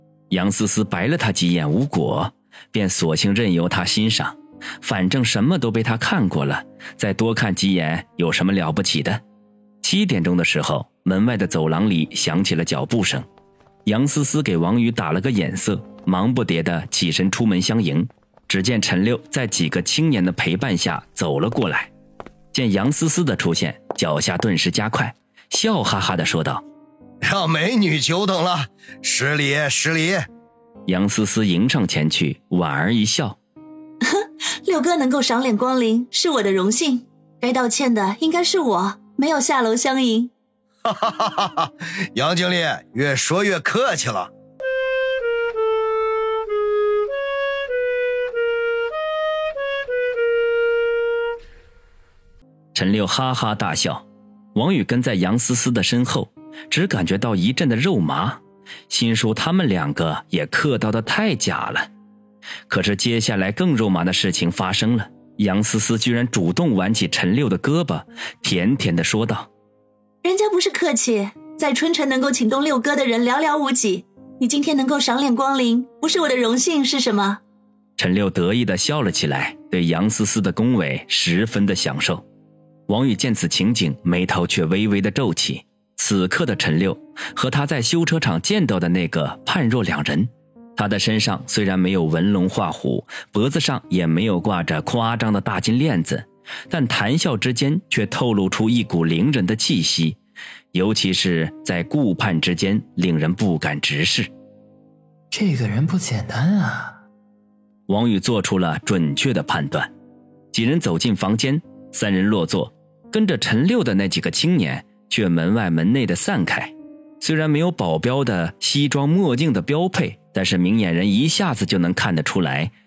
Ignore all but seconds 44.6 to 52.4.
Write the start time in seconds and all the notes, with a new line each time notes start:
44.60 C5
45.20 A#4
45.53 A4
46.46 G#4
47.07 C#5
47.68 B4
48.32 A#4
48.90 D#5
49.54 C#5
49.87 B4
50.14 A#4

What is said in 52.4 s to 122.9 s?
陈六哈哈大笑，王宇跟在杨思思的身后，只感觉到一阵的肉麻，心说他们两个也客套的太假了。可是接下来更肉麻的事情发生了，杨思思居然主动挽起陈六的胳膊，甜甜的说道：“人家不是客气。”在春城能够请动六哥的人寥寥无几，你今天能够赏脸光临，不是我的荣幸是什么？陈六得意的笑了起来，对杨思思的恭维十分的享受。王宇见此情景，眉头却微微的皱起。此刻的陈六和他在修车厂见到的那个判若两人。他的身上虽然没有纹龙画虎，脖子上也没有挂着夸张的大金链子，但谈笑之间却透露出一股凌人的气息。尤其是在顾盼之间，令人不敢直视。这个人不简单啊！王宇做出了准确的判断。几人走进房间，三人落座，跟着陈六的那几个青年却门外门内的散开。虽然没有保镖的西装墨镜的标配，但是明眼人一下子就能看得出来，